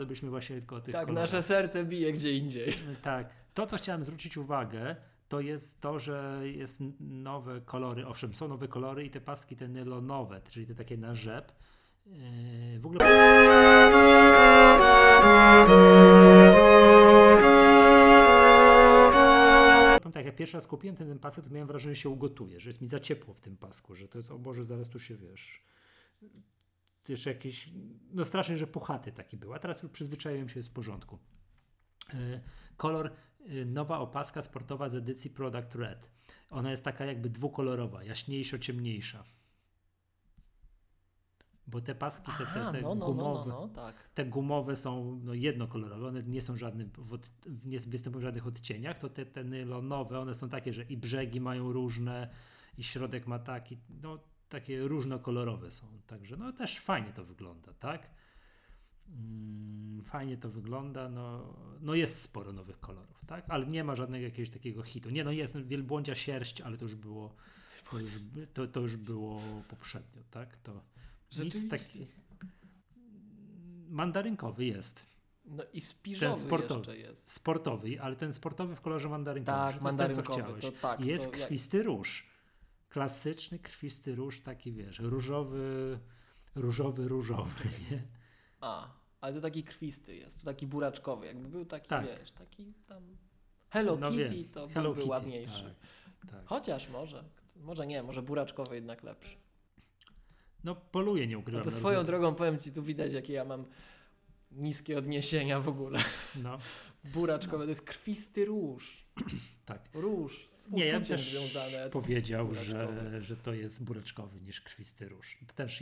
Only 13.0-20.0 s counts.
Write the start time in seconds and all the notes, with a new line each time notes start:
13.00 C4 G#4 D#5 G#5
13.49 F#5
13.90 C#4 C#5 F5
14.36 C4
14.77 A#3 F#4 F#5
15.21 G#3 G#4 F5
15.66 F#3 A#4 D#5
16.51 G#3 G#4 C5
17.39 C#4 C#5 F5
18.25 B3
19.12 A#3 C#4 F#5